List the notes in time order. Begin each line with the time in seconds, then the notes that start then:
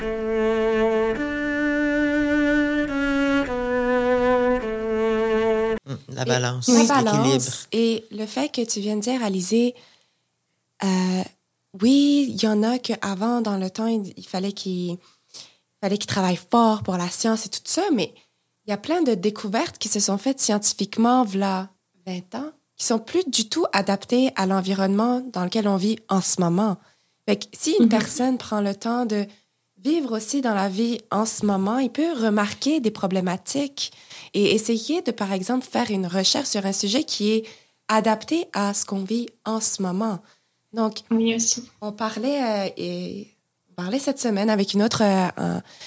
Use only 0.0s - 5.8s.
0.00 A3
1.16 D4
2.88 C#4
3.46 B3
4.60 A3